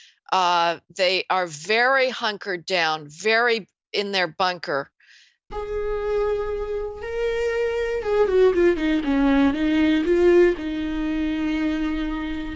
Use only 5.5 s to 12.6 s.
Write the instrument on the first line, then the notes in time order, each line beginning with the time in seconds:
viola
5.52 G#4
7.02 A#4
8.02 G#4
8.27 F#4
8.53 F4
8.76 D#4
9.04 C#4
9.53 D#4
10.04 F4
10.57 D#4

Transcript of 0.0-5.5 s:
Uh, they are very hunkered down, very in their bunker.